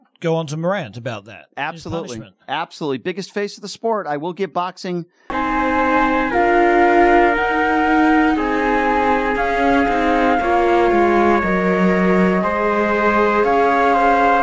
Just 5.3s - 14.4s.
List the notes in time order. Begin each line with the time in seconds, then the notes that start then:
5.30 C4 D#4 C5 G#5
6.30 D4 F4 A#4 F5
7.32 D#4 F#5
8.36 C4 G#4 G#5
9.35 C#4 F5
9.88 C4 D#4
10.40 A#3 F4 C#5
10.91 G#3
11.41 F#3 A#4 D#5
12.41 G#3 G#4 C5
13.44 C#4 C#5 F5
13.94 C5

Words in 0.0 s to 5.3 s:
go on to Morant about that. Absolutely. Absolutely. Biggest face of the sport. I will give boxing